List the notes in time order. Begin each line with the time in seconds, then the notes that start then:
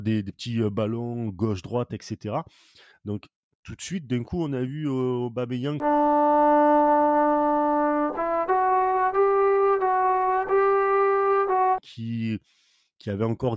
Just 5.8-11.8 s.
5.80 D4
8.16 E4
8.48 F#4
9.13 G4
9.80 F#4
10.48 G4
11.48 F#4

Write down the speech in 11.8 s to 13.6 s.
qui qui avait encore